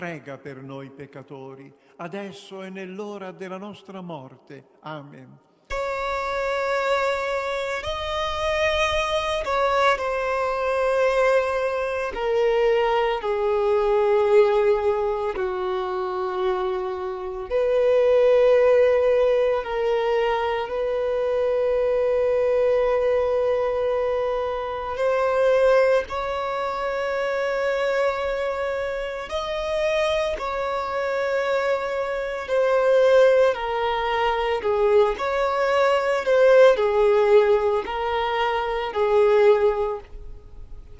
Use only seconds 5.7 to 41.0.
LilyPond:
\new Staff \with { instrumentName = "violin" } { \time 4/4 \tempo 4 = 56 cis''2 dis''4. cis''8 | c''2 ais'4 gis'4~ | gis'4 fis'2 b'4~ | b'4 ais'4 b'2~ |
b'2 c''4 cis''4~ | cis''2 dis''4 cis''4~ | cis''4 c''4 ais'4 gis'8 cis''8~ | cis''8 c''8 gis'4 ais'4 gis'4 | }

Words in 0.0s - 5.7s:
prega per noi peccatori, adesso e nell'ora della nostra morte. Amen.